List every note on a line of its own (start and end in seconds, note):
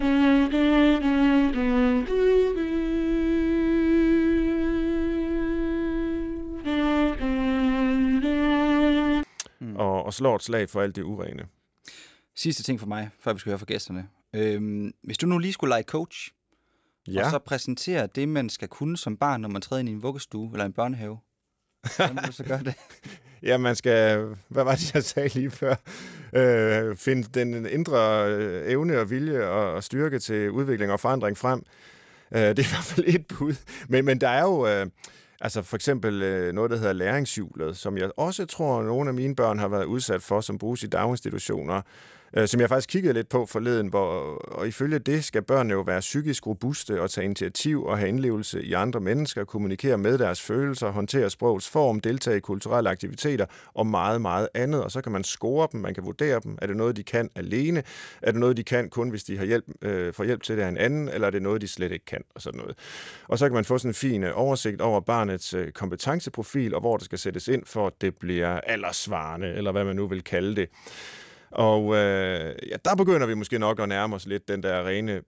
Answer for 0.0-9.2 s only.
0.00 0.50 C#4
0.51 1.01 D4
1.01 1.52 C#4
1.53 2.05 B3
2.07 2.55 F#4
2.55 6.64 E4
6.64 7.15 D4
7.19 8.21 C4
8.21 9.23 D4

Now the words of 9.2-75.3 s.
mm. og, og slår et slag for alt det urene. Sidste ting for mig, før vi skal høre fra gæsterne. Øhm, hvis du nu lige skulle lege coach, ja. og så præsentere det, man skal kunne som barn, når man træder ind i en vuggestue eller en børnehave, hvordan vil du så gøre det? ja, man skal, hvad var det, jeg sagde lige før? Øh, finde den indre øh, evne og vilje og, og styrke til udvikling og forandring frem. Øh, det er i hvert fald et bud. Men, men der er jo... Øh, Altså for eksempel øh, noget, der hedder læringshjulet, som jeg også tror, nogle af mine børn har været udsat for, som bruges i daginstitutioner, øh, som jeg faktisk kiggede lidt på forleden, hvor, og ifølge det skal børnene jo være psykisk robuste og tage initiativ og have indlevelse i andre mennesker, kommunikere med deres følelser, håndtere sprogets form, deltage i kulturelle aktiviteter og meget, meget andet. Og så kan man score dem, man kan vurdere dem. Er det noget, de kan alene? Er det noget, de kan kun, hvis de har hjælp, øh, får hjælp til det af en anden? Eller er det noget, de slet ikke kan? Og sådan noget. Og så kan man få sådan en fin øh, oversigt over barnet øh, kompetenceprofil, og hvor det skal sættes ind for, at det bliver aldersvarende, eller hvad man nu vil kalde det. Og øh, ja, der begynder vi måske nok at nærme os lidt den der rene